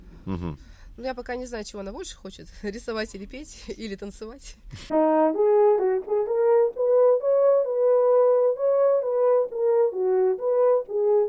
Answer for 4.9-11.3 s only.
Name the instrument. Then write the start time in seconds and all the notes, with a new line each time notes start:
horn
4.90 D#4
5.34 G#4
5.78 F#4
6.07 G#4
6.26 A#4
6.75 B4
7.20 C#5
7.64 B4
8.56 C#5
9.02 B4
9.51 A#4
9.92 F#4
10.38 B4
10.88 G#4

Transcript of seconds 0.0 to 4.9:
Мгм. Ну, я пока не знаю, чего она больше хочет, рисовать или петь, или танцевать.